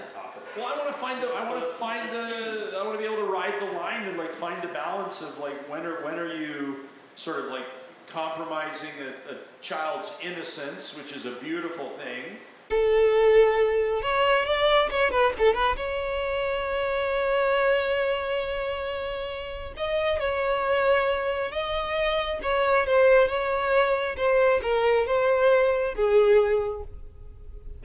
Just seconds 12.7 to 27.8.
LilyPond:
\new Staff \with { instrumentName = "violin" } { \time 4/4 \tempo 4 = 136 a'2. cis''4 | d''4 cis''8 b'8 a'8 b'8 cis''4~ | cis''1~ | cis''1 |
dis''4 cis''2. | dis''2 cis''4 c''4 | cis''2 c''4 ais'4 | c''2 gis'2 | }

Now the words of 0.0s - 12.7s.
to talk about. Well, I want to find the. I want to find the. I want to be able to ride the line and like find the balance of like when are when are you sort of like compromising a, a child's innocence, which is a beautiful thing,